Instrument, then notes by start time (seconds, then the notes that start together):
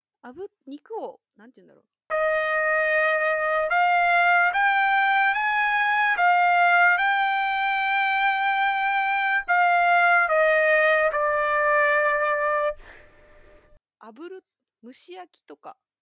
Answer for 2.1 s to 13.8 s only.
trumpet
2.10 D#5
3.70 F5
4.53 G5
5.34 G#5
6.16 F5
6.98 G5
9.47 F5
10.28 D#5
11.11 D5